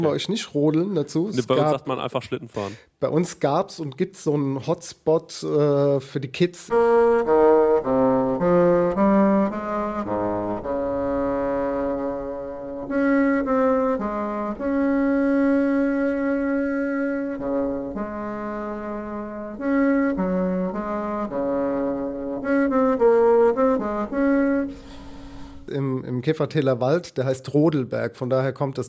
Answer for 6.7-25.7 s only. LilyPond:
\new Staff \with { instrumentName = "bassoon" } { \time 4/4 \tempo 4 = 107 ais4 dis4 c4 f4 | g4 gis4 gis,4 cis4~ | cis2. cis'4 | c'4 gis4 cis'2~ |
cis'2. cis4 | gis2. cis'4 | fis4 gis4 cis2 | cis'8 c'8 ais4 c'8 gis8 cis'4 | }